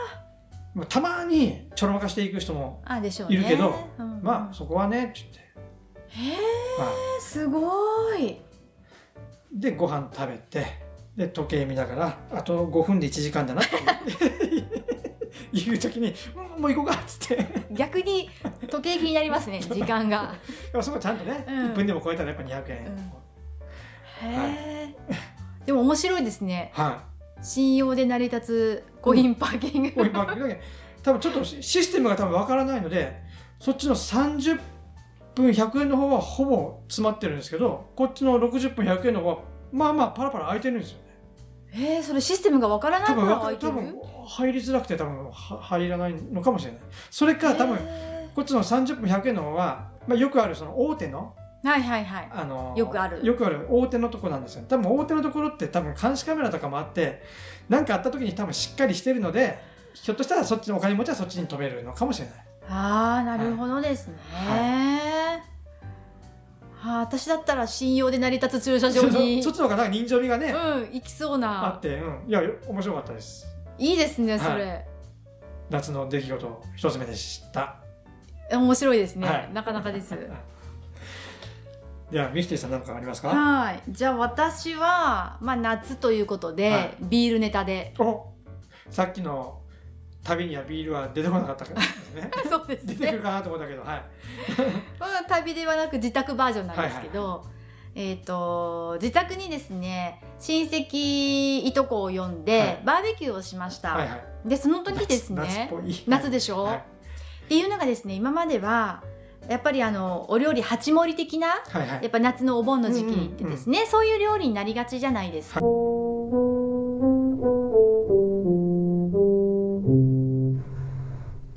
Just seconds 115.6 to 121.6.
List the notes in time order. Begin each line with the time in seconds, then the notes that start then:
115.60 A#3
116.31 B3
117.00 C4
117.41 B3
117.71 A3
118.08 G3
118.43 F3
119.12 G3
119.86 C3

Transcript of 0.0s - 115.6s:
まあたまにちょろまかしていく人も、ああでしょうね。いるけどうん。まあそこはねって言って、へえはすごい。い、で、ご飯食べて、で、時計見ながら、あと5分で1時間だなって。言う時に、うんもう行こうかっつって。逆に時計気になりますね 時間が。でもそこはちゃんとね、うん。1分でも超えたらやっぱ200円。うん。へえでも面白いですね。はい。信用で成り立つコインパーキング、こういうパーキング多分ちょっとシシステムが多分わからないので、そっちの30 分100円の方はほぼ詰まってるんですけど、こっちの60分100円の方は、まあまあパラパラ空いてるんですよね。えー、それシステムがわからないかから空いてる？多分入りづらくて多分は入らないのかもしれない。それか多分、へ こっちの30分100円の方は、まあよくあるその大手の、ーはいはいはいあのよくあるよくある大手のとこなんですよ。多分大手のところって多分監視カメラとかもあって、なんかあった時に多分しっかりしてるので、ひょっとしたらそっちのお金持ちはそっちに止めるのかもしれない。ああなるほどですね、はあ、私だったら信用で成り立つ駐車場にそ そっちの方がなんか人情味がね、うん行きそうあなって、うん。いや、よ面白かったです。いいですねそはれ、夏の出来事一つ目でした。面白いですね、はい。なかなかです。では、ミキティさん何かありますか？はい。じゃあ私は、まあ、夏ということで、はい。ビールネタで。おさっきの旅にはビールは出てこなかったからですね。そうですね。出てくるかなと思ったけどはい。まあ、旅ではなく自宅バージョンなんですけど、えっ、と、自宅にですね、親戚いとこを呼んで、はい。バーベキューをしました。はいはい。で、その時です夏ね、夏っぽい。夏でしょ、はいっていうのがですね、今までは、やっぱりあの、お料理八盛り的な、はいはいやっぱ夏のお盆の時期ってですね、そういう料理になりがちじゃないですか。